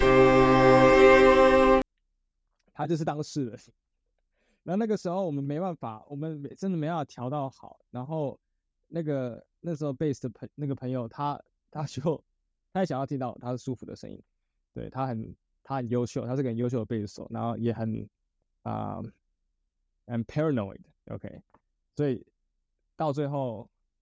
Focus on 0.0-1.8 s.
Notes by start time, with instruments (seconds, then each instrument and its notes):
0.00 cello C3, viola D#4, violin G4 C5
0.93 cello C4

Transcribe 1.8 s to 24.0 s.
他就是当事人。那那个时候我们没办法，我们真的没办法调到好。然后那个那时候贝斯的朋那个朋友他他就他也想要听到他是舒服的声音，对，他很他很优秀，他是个很优秀的贝斯手，然后也很啊，很、uh, paranoid，OK，okay? 所以到最后，